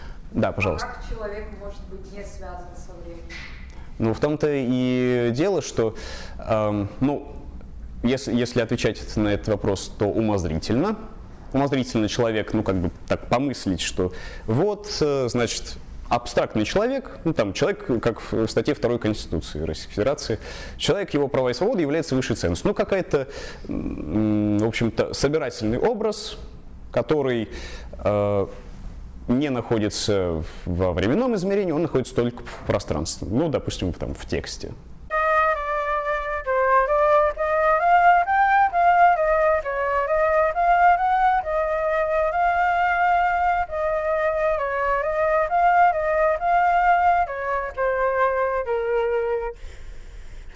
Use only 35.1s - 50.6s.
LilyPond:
\new Staff \with { instrumentName = "flute" } { \time 4/4 \tempo 4 = 133 dis''4 d''2 c''4 | d''4 dis''4 f''4 g''4 | f''4 dis''4 cis''4 dis''4 | f''4 fis''4 dis''2 |
f''2. dis''4~ | dis''4 cis''4 dis''4 f''4 | dis''4 f''2 cis''4 | c''2 ais'2 | }